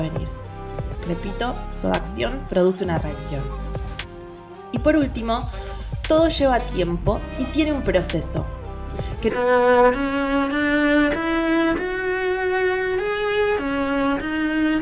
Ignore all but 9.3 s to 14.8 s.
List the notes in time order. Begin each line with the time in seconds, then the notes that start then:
9.34 B3
9.93 C#4
10.50 D4
11.14 E4
11.77 F#4
12.98 G#4
13.58 C#4
14.20 D#4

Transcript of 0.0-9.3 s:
a venir. Repito, toda acción produce una reacción. Y por último, todo lleva tiempo y tiene un proceso. Que